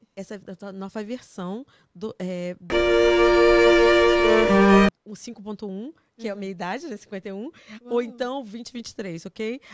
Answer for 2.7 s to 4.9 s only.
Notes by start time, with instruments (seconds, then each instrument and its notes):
2.70 cello A#3, viola F4, violin A#4 D5
4.22 cello A3
4.48 cello G3, viola G4
4.68 violin D#5